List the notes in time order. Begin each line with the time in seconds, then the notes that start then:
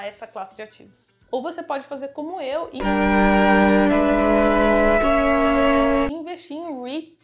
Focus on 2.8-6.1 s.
2.80 G3 D4 A#4 G5
3.89 G#3 B4 E5
5.00 A#3 C#4 C#5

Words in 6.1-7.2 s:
investir em REITs